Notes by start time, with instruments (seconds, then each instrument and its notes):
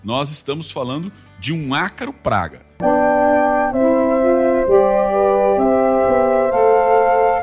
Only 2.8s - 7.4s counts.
2.80 tuba B3, saxophone D4, horn D5, flute G5
3.72 tuba C4, saxophone E4, horn C5, flute E5
4.20 saxophone F4
4.65 tuba G3, saxophone G4, flute D5
5.12 horn B4
5.56 tuba C4, horn C5, flute E5
6.07 tuba B3
6.49 tuba A3, saxophone A4, flute F5